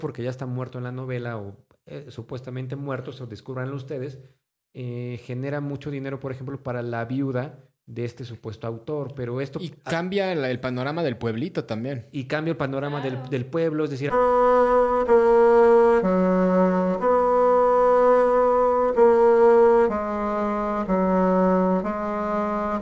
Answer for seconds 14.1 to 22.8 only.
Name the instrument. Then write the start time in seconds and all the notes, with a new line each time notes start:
bassoon
14.10 B3
15.07 A#3
16.02 F#3
16.99 B3
18.95 A#3
19.88 G#3
20.87 F#3
21.83 G#3